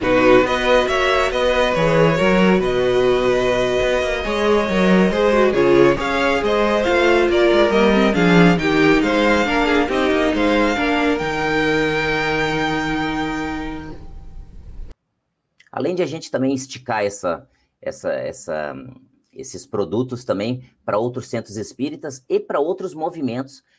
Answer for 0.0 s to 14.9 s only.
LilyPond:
<<
  \new Staff \with { instrumentName = "violin" } { \time 4/4 \tempo 4 = 138 b'4 dis''4 e''4 dis''4 | cis''2 dis''2~ | dis''1~ | dis''8. cis''4 f''4 dis''4 f''16~ |
f''8. d''4 dis''4 f''4 g''16~ | g''8. f''2 dis''4 f''16~ | f''4.~ f''16 g''2~ g''16~ | g''1 | }
  \new Staff \with { instrumentName = "violin" } { \time 4/4 fis'4 b'4 cis''4 b'4~ | b'4 ais'4 b'2~ | b'4.~ b'16 cis''2 c''16~ | c''8. gis'4 cis''4 c''4~ c''16~ |
c''8. ais'2 gis'4 g'16~ | g'8. c''4 ais'8 gis'8 g'4 c''16~ | c''8. ais'2.~ ais'16~ | ais'1 | }
  \new Staff \with { instrumentName = "viola" } { \time 4/4 dis'4 fis'2. | gis'4 fis'2.~ | fis'4.~ fis'16 gis'4 ais'4 gis'16~ | gis'16 fis'8 f'4 gis'2 f'16~ |
f'4.~ f'16 ais8 c'8 d'4 dis'16~ | dis'4.~ dis'16 d'4 dis'4~ dis'16~ | dis'8. d'4 dis'2~ dis'16~ | dis'1 | }
  \new Staff \with { instrumentName = "cello" } { \time 4/4 b,4 b4 ais4 b4 | e4 fis4 b,2~ | b,8. b8 ais8 gis4 fis4 gis16~ | gis8. cis4 cis'4 gis4 a16~ |
a8. ais8 gis8 g4 f4 dis16~ | dis8. gis4 ais4 c'8 ais8 gis16~ | gis8. ais4 dis2~ dis16~ | dis1 | }
>>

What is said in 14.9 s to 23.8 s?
Além de a gente também esticar essa, essa, essa esses produtos também para outros centros espíritas e para outros movimentos